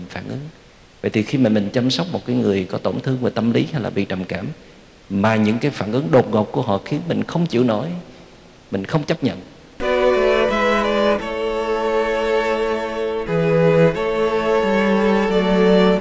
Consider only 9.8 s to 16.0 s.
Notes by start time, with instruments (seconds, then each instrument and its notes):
9.80 cello B3, viola F#4, violin B4 D5
10.14 cello A3
10.48 cello G#3, viola E4, violin E5
10.83 violin D5
11.18 cello A3, violin A4 C#5
13.26 cello E3, violin G#4 B4
13.94 cello A3, violin A4 C#5
14.62 cello G3
15.28 cello F#3, viola A3, violin D5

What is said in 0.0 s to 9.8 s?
phản ứng. Vậy thì khi mà mình chăm sóc một cái người có tổn thương về tâm lý hay là bị trầm cảm, mà những cái phản ứng đột ngột của họ khiến mình không chịu nổi, mình không chấp nhận,